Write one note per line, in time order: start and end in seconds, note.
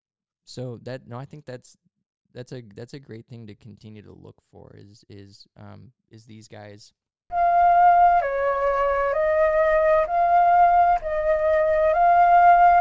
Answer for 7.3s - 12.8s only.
7.30 8.21 F5
8.21 9.13 C#5
9.13 10.05 D#5
10.07 10.99 F5
11.01 11.93 D#5
11.93 12.80 F5